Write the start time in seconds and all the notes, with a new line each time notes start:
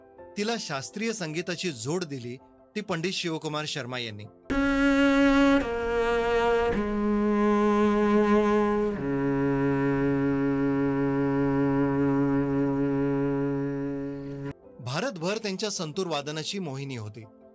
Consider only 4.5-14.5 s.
4.50 C#4
5.61 A#3
6.74 G#3
8.96 C#3